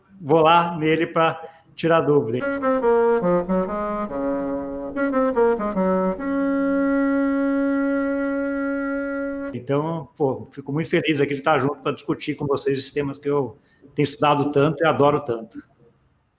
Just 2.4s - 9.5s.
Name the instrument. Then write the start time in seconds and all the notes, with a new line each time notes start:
bassoon
2.40 C#4
2.61 C4
2.81 A#3
3.21 F3
3.47 F#3
3.66 G#3
4.08 C#3
4.95 C#4
5.11 C4
5.35 A#3
5.58 G#3
5.74 F#3
6.17 C#4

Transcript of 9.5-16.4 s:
Então, pô, fico muito feliz aqui de estar junto para discutir com vocês esses temas que eu tenho estudado tanto e adoro tanto.